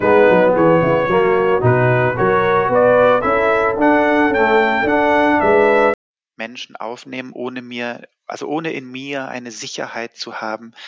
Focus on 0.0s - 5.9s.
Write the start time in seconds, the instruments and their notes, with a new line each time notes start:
0.00 tuba G#3, trombone B3, horn D#4, trumpet B4
0.29 tuba F#3
0.53 tuba E3, horn G#4, trumpet C#5
0.81 tuba C#3, horn E4
1.07 tuba F#3, trombone A#3, horn F#4
1.60 tuba B2, trombone D#4, trumpet B4
2.16 tuba F#3, trombone F#4, horn A#4, trumpet C#5
2.69 tuba B3, horn B4, trumpet D5
3.20 tuba C#4, trombone E4, horn A4, trumpet E5
3.76 tuba D4, trombone D4, trumpet F#5
4.29 trombone A3, tuba C#4, trumpet G5
4.83 tuba D4, trombone D4, trumpet F#5
5.40 tuba G#3, horn B4, trumpet E5